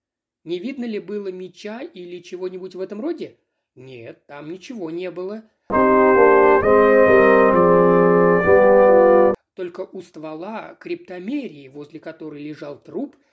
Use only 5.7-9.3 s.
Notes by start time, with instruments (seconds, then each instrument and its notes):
5.70 tuba C4, trombone D#4, horn G4, trumpet C5
6.14 tuba A#3, trombone D4
6.61 tuba G#3, trombone C4, horn C5, trumpet D#5
7.07 tuba G3, horn A#4
7.51 tuba F3, horn G#4, trumpet D5
8.43 tuba G3, trombone B3, horn G4
8.87 horn F4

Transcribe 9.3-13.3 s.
Только у ствола криптомерии, возле которой лежал труп,